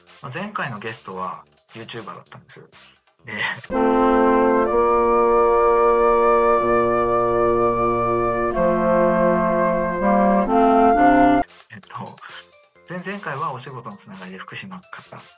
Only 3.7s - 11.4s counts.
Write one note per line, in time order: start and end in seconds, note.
3.70 4.69 A3
3.70 4.65 C4
3.70 11.42 F4
3.70 4.65 C5
4.65 8.51 A#3
4.65 6.59 A#3
4.65 8.52 D5
6.59 8.53 A#2
8.51 10.00 F3
8.51 9.96 A3
8.51 10.48 C5
10.00 10.46 G3
10.00 10.46 A#3
10.46 10.94 A3
10.46 10.93 C4
10.46 11.42 F5
10.93 11.42 C3
10.93 11.42 D4